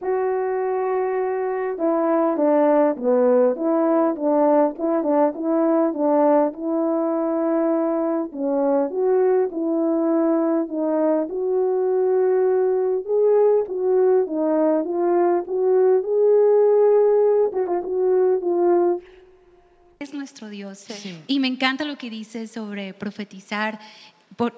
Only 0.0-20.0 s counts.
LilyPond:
\new Staff \with { instrumentName = "horn" } { \time 4/4 \tempo 4 = 101 fis'2. e'4 | d'4 b4 e'4 d'4 | e'8 d'8 e'4 d'4 e'4~ | e'2 cis'4 fis'4 |
e'2 dis'4 fis'4~ | fis'2 gis'4 fis'4 | dis'4 f'4 fis'4 gis'4~ | gis'4. fis'16 f'16 fis'4 f'4 | }